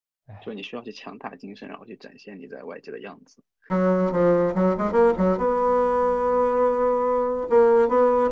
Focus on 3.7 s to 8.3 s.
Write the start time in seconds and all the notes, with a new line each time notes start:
3.70 F#3
4.12 F3
4.54 F#3
4.77 G#3
4.92 A#3
5.17 F#3
5.37 B3
7.49 A#3
7.88 B3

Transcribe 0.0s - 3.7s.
就你需要去强大精神，然后去展现你在外界的样子。